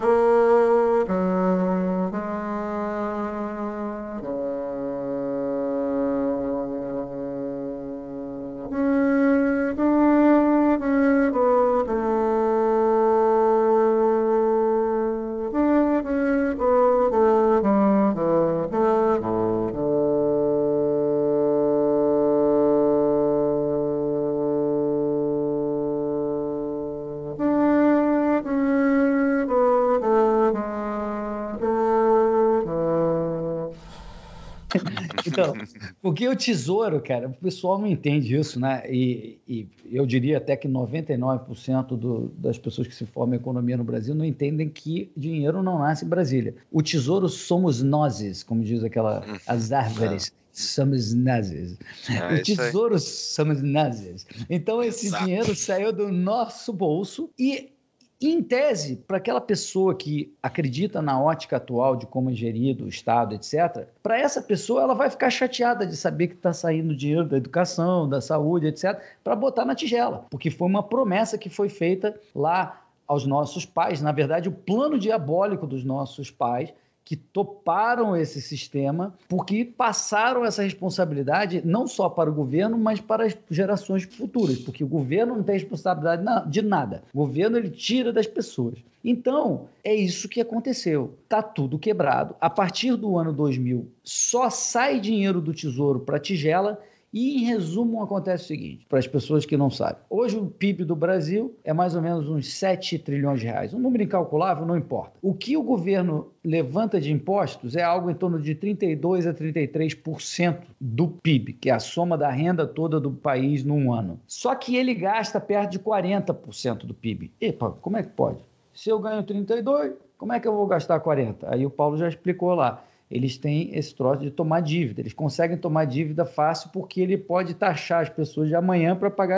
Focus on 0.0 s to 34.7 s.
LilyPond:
\new Staff \with { instrumentName = "bassoon" } { \time 4/4 \tempo 4 = 57 ais4 fis4 gis2 | cis1~ | cis16 cis'4 d'4 cis'8 b8 a8.~ | a2~ a8. d'8 cis'8 b16~ |
b16 a8 g8 e8 a8 a,8 d4~ d16~ | d1~ | d2 d'4 cis'4 | b8 a8 gis4 a4 e4 | }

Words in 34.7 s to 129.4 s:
então, porque o tesouro, cara, o pessoal não entende isso, né? E, e eu diria até que 99% do, das pessoas que se formam em economia no Brasil não entendem que dinheiro não nasce em Brasília. O tesouro somos nós, como diz aquela as árvores somos nazis. É, o tesouro somos nazis. Então esse Exato. dinheiro saiu do nosso bolso e em tese, para aquela pessoa que acredita na ótica atual de como é gerido o Estado, etc., para essa pessoa ela vai ficar chateada de saber que está saindo dinheiro da educação, da saúde, etc., para botar na tigela, porque foi uma promessa que foi feita lá aos nossos pais. Na verdade, o plano diabólico dos nossos pais que toparam esse sistema porque passaram essa responsabilidade não só para o governo, mas para as gerações futuras, porque o governo não tem responsabilidade de nada. O governo ele tira das pessoas. Então, é isso que aconteceu. Tá tudo quebrado. A partir do ano 2000, só sai dinheiro do Tesouro para tigela e, em resumo, acontece o seguinte, para as pessoas que não sabem. Hoje o PIB do Brasil é mais ou menos uns 7 trilhões de reais. Um número incalculável, não importa. O que o governo levanta de impostos é algo em torno de 32 a 33% do PIB, que é a soma da renda toda do país num ano. Só que ele gasta perto de 40% do PIB. Epa, como é que pode? Se eu ganho 32, como é que eu vou gastar 40? Aí o Paulo já explicou lá eles têm esse troço de tomar dívida. Eles conseguem tomar dívida fácil porque ele pode taxar as pessoas de amanhã para pagar